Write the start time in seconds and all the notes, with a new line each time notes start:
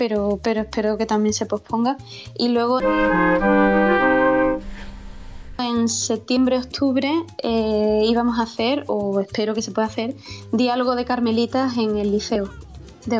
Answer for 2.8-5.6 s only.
2.80 G#3 D#4 C5
3.08 F3 G#4
3.39 G3 D4 G4 B4
3.70 D#4
3.85 F4
3.97 C3 D#4 C5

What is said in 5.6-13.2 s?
en septiembre-octubre eh, íbamos a hacer, o espero que se pueda hacer, diálogo de Carmelitas en el Liceo de